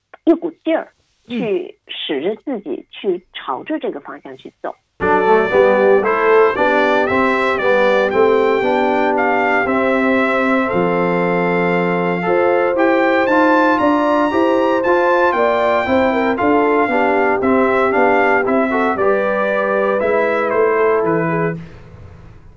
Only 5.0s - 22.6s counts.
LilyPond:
<<
  \new Staff \with { instrumentName = "trumpet" } { \time 4/4 \tempo 4 = 116 d''2 c''4 d''4 | e''4 d''4 g''2 | f''4 e''2 f''4~ | f''2. g''4 |
a''4 ais''2 a''4 | g''2 f''2 | e''4 f''4 e''4 d''4~ | d''4 e''4 c''4 b'4 | }
  \new Staff \with { instrumentName = "horn" } { \time 4/4 a'4 g'4 a'4 g'4~ | g'1~ | g'2. a'4~ | a'2 c''2~ |
c''4 d''4 c''2 | d''4 c''8 ais'8 a'4 g'4~ | g'2~ g'8 a'8 b'4~ | b'2~ b'8 a'4 gis'8 | }
  \new Staff \with { instrumentName = "trombone" } { \time 4/4 d'8 a8 b4 e'4 d'4 | c'4 b4 c'4 d'4~ | d'4 c'2.~ | c'2 a'4 g'4 |
f'2 g'4 f'4~ | f'4 e'4 f'4 d'4 | c'4 d'4 e'8 fis'8 g'4~ | g'4 e'2. | }
  \new Staff \with { instrumentName = "tuba" } { \time 4/4 fis4 g4 a4 b4 | c'4 g4 a4 b4~ | b4 c'2 f4~ | f2 f'4 e'4 |
dis'4 d'4 e'4 f'4 | ais4 c'4 d'4 b4 | c'4 b4 c'4 g4~ | g4 gis4 a4 e4 | }
>>